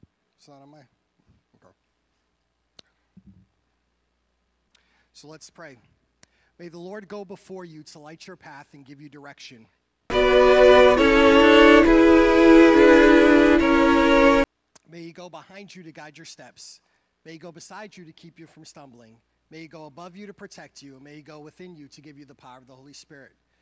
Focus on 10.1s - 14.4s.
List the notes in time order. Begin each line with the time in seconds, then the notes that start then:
10.10 B3 F#4 B4 D5
10.96 C#4 E4 A4 C#5
11.40 D4
11.83 E4 G#4 B4
12.73 D4
13.59 C#4 A#4 C#5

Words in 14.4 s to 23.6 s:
May he go behind you to guide your steps. May he go beside you to keep you from stumbling. May he go above you to protect you. And may he go within you to give you the power of the Holy Spirit.